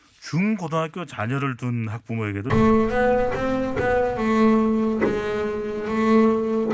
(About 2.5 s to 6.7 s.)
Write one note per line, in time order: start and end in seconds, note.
2.50 2.90 A3
2.90 3.32 B3
3.35 3.77 C4
3.79 4.17 B3
4.17 5.01 A3
5.04 5.88 G#3
5.88 6.72 A3